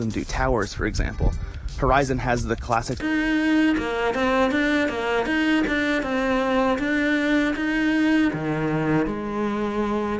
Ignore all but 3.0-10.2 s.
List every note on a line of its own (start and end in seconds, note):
3.00 3.76 D#4
3.77 4.14 A#3
4.14 4.51 C4
4.51 4.88 D4
4.88 5.25 A#3
5.25 5.63 D#4
5.67 6.02 D4
6.02 6.78 C4
6.78 7.54 D4
7.56 8.32 D#4
8.33 9.06 D#3
9.06 10.19 G#3